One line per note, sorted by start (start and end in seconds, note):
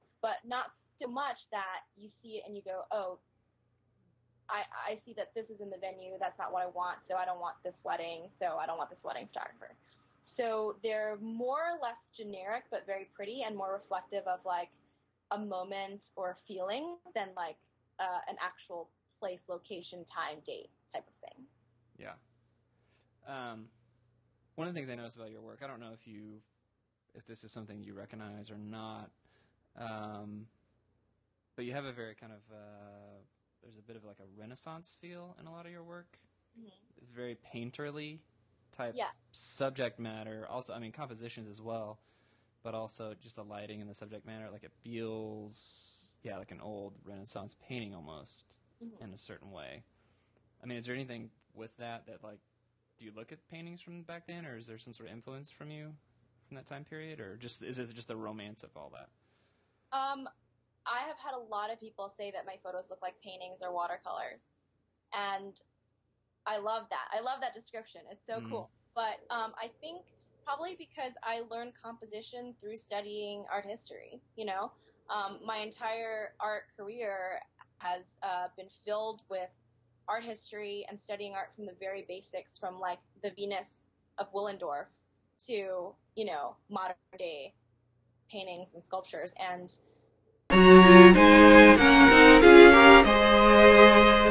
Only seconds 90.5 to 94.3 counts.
90.50 91.15 F#3
90.50 90.85 F#4
90.50 91.13 C#5
90.50 91.14 A#5
90.85 91.14 F4
91.13 91.76 G#3
91.13 91.77 D#4
91.13 91.76 C5
91.13 91.76 G#5
91.76 92.07 A#3
91.76 92.10 C#4
91.76 92.42 A#4
91.76 92.39 F#5
92.10 92.42 C4
92.10 92.41 D#4
92.41 93.04 C#4
92.41 92.72 F4
92.41 92.72 G#4
92.41 93.03 F5
92.72 93.04 G4
92.72 93.04 A#4
93.03 94.31 G#3
93.03 94.31 G#4
93.03 94.31 C5
93.03 94.29 D#5